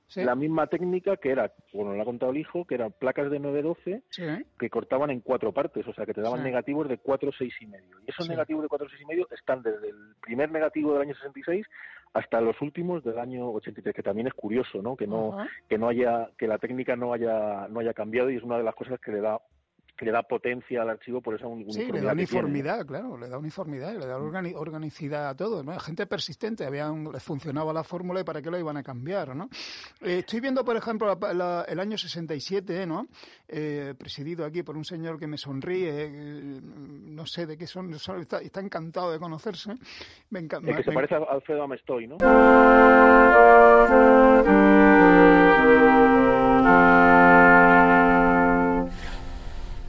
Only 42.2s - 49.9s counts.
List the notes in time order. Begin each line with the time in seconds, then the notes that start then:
42.20 A3 C4 F4 C5
43.31 A#3 D5
43.87 A3 C4 C5
44.43 G3 D4 G4 A#4
44.97 F3
45.55 D#3 C4
46.11 C3
46.62 F3 F4 A4